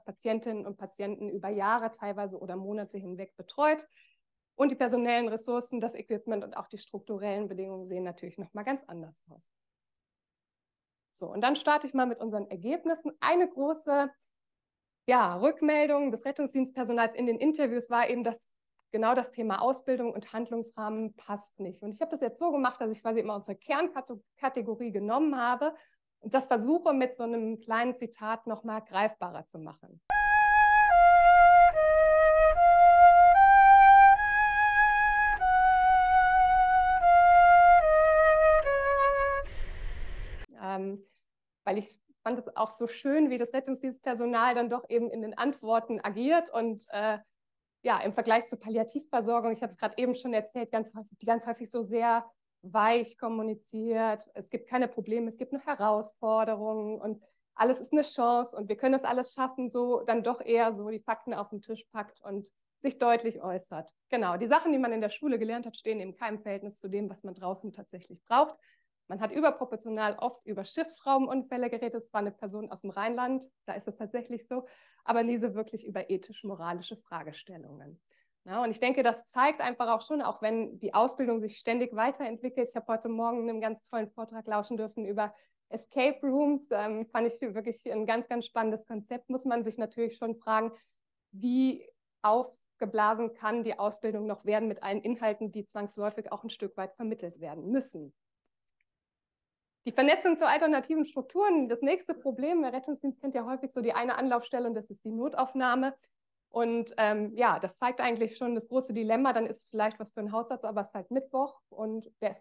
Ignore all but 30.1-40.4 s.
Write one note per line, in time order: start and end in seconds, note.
30.10 30.89 G#5
30.89 31.70 F5
31.73 32.54 D#5
32.54 33.34 F5
33.34 34.15 G5
34.15 35.36 G#5
35.38 37.00 F#5
37.00 37.80 F5
37.80 38.61 D#5
38.64 39.45 C#5